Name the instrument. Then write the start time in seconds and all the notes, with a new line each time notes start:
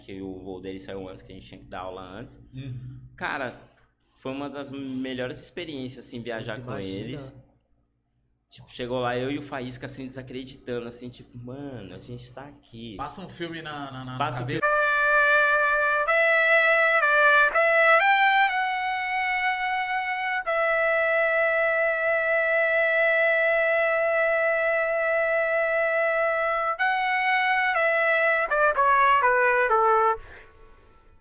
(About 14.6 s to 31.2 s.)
trumpet
14.61 D5
16.06 E5
17.01 D5
17.54 E5
18.00 G5
18.48 F#5
20.45 E5
26.78 F#5
27.74 E5
28.50 D5
28.75 C#5
29.22 B4
29.69 A4